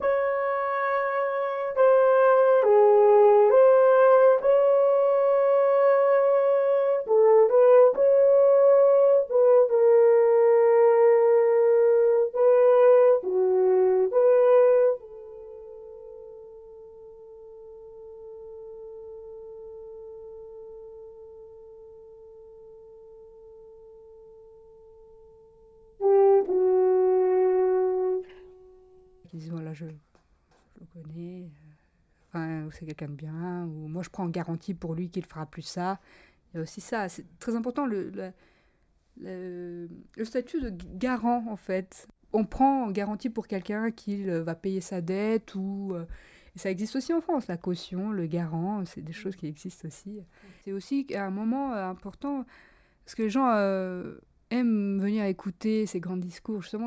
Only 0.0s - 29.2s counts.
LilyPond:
\new Staff \with { instrumentName = "horn" } { \time 4/4 \tempo 4 = 68 cis''2 c''4 gis'4 | c''4 cis''2. | a'8 b'8 cis''4. b'8 ais'4~ | ais'2 b'4 fis'4 |
b'4 a'2.~ | a'1~ | a'1~ | a'4. g'8 fis'2 | }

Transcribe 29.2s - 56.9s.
qui disent voilà, je, je le connais, euh, enfin, c'est quelqu'un de bien, ou moi je prends en garantie pour lui qu'il fera plus ça. Il y a aussi ça, c'est très important le, le, le, statut de garant en fait. On prend en garantie pour quelqu'un qu'il va payer sa dette ou euh, ça existe aussi en France, la caution, le garant, c'est des choses qui existent aussi. C'est aussi un moment euh, important parce que les gens aiment venir écouter ces grands discours, justement,